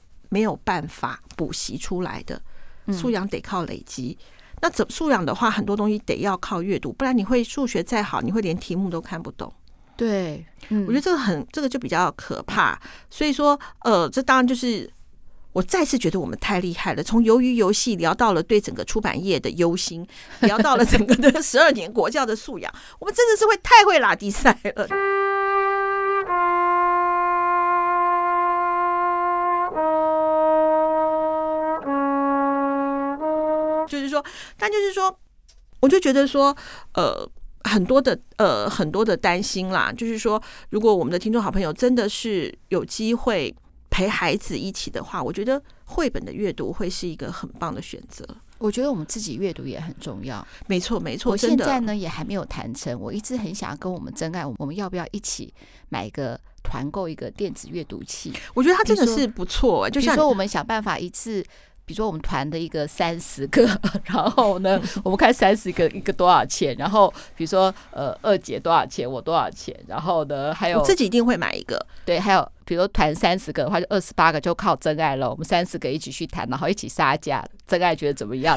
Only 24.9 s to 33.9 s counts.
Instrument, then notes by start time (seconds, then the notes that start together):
trombone
24.90 G4
26.26 F4
29.74 D#4
31.81 C#4
33.19 D#4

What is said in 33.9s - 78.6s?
就是说，但就是说，我就觉得说，呃，很多的呃很多的担心啦，就是说，如果我们的听众好朋友真的是有机会陪孩子一起的话，我觉得绘本的阅读会是一个很棒的选择。我觉得我们自己阅读也很重要，没错没错。我现在呢也还没有谈成，我一直很想要跟我们真爱，我们要不要一起买一个团购一个电子阅读器？我觉得它真的是不错，欸，就像说我们想办法一次，比如说我们团的一个三十个，然后呢，我们看三十个一个多少钱？然后比如说呃二姐多少钱，我多少钱？然后呢还有我自己一定会买一个，对，还有。比如说团三十个的话，就二十八个就靠真爱了。我们三十个一起去谈，然后一起杀价。真爱觉得怎么样？